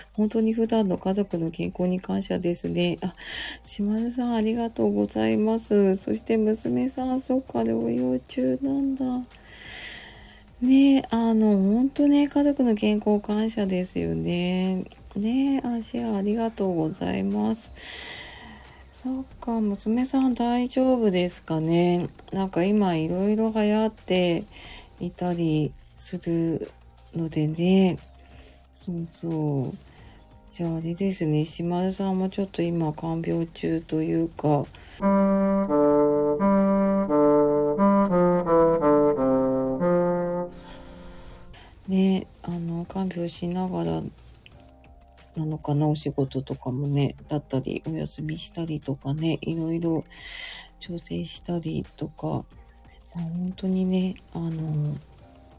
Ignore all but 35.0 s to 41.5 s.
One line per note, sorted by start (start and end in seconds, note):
35.00 35.67 G3
35.67 36.36 D3
36.39 37.07 G3
37.07 37.76 D3
37.76 38.08 G3
38.08 38.43 F3
38.45 38.79 E3
38.79 39.14 D3
39.14 39.78 C3
39.78 40.47 F3